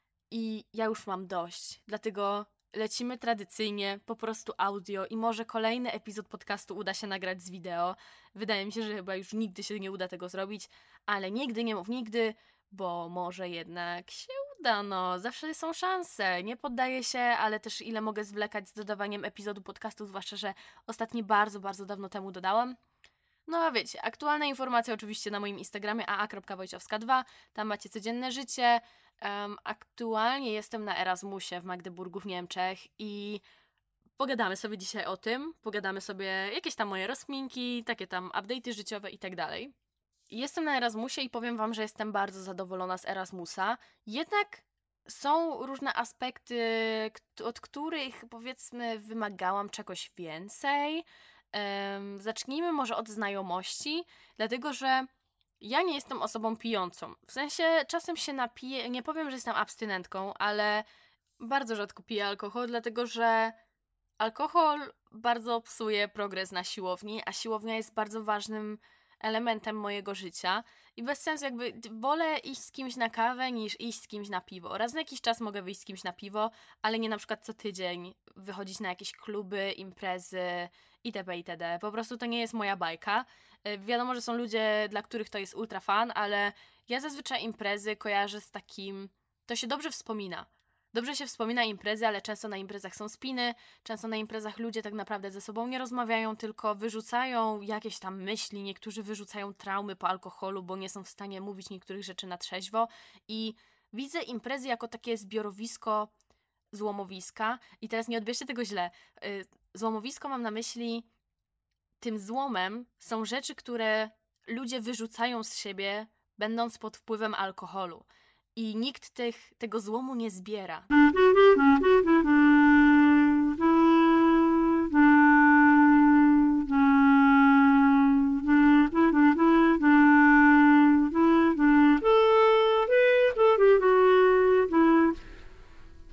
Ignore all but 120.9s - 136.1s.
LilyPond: \new Staff \with { instrumentName = "clarinet" } { \time 4/4 \tempo 4 = 135 d'8 fis'8 g'8 cis'8 fis'8 e'8 d'4~ | d'2 e'2~ | e'4 d'2.~ | d'4 cis'2.~ |
cis'4 d'4 e'8 d'8 e'4 | d'2. e'4 | d'4 a'2 b'4 | a'8 g'8 fis'2 e'4 | }